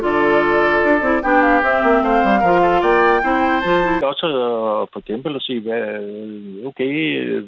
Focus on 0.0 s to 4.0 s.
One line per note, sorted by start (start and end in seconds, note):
0.00 0.82 D3
0.00 1.00 F4
0.00 1.23 A4
0.00 1.22 D5
0.84 1.01 D4
1.01 1.21 C4
1.01 1.22 E4
1.22 1.62 B3
1.22 1.62 D4
1.22 2.02 G4
1.22 1.41 G5
1.41 1.61 F5
1.62 1.82 C4
1.62 2.42 C4
1.62 2.03 E5
1.83 2.01 A#3
2.01 2.21 A3
2.01 2.39 C5
2.01 2.82 F5
2.23 2.42 G3
2.39 2.82 F3
2.39 3.22 F4
2.39 2.59 A#4
2.62 2.81 A4
2.81 3.22 A#3
2.81 3.21 D5
2.81 3.60 G5
3.22 3.62 C4
3.22 3.62 E4
3.22 4.01 C5
3.60 4.01 F3
3.60 3.83 F4
3.60 4.00 A5
3.83 4.01 E4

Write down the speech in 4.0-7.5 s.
også at, for eksempel at se, hvad, okay, øh,